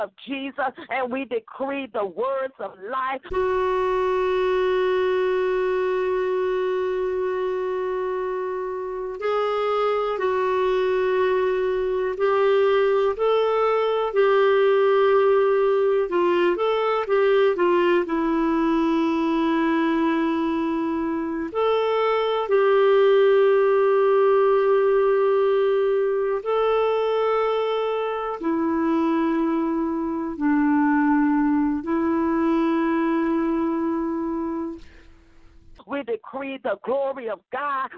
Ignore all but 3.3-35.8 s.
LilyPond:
\new Staff \with { instrumentName = "clarinet" } { \time 4/4 \tempo 4 = 61 fis'1~ | fis'2 gis'4 fis'4~ | fis'4 g'4 a'4 g'4~ | g'4 f'8 a'8 g'8 f'8 e'4~ |
e'2~ e'8 a'4 g'8~ | g'2.~ g'8 a'8~ | a'4. e'2 d'8~ | d'4 e'2. | }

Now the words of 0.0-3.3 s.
of Jesus, and we decree the words of life.